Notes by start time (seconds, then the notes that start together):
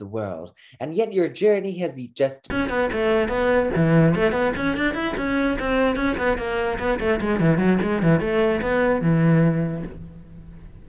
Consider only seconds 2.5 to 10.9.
2.50 C#4
2.69 B3
2.92 A3
3.28 B3
3.75 E3
4.15 A3
4.31 B3
4.56 C#4
4.77 D4
4.94 E4
5.17 C#4
5.59 C4
5.96 C#4
6.17 B3
6.37 A#3
6.78 B3
6.99 A3
7.21 G#3
7.40 E3
7.58 F#3
7.82 G#3
8.02 E3
8.20 A3
8.62 B3
9.01 E3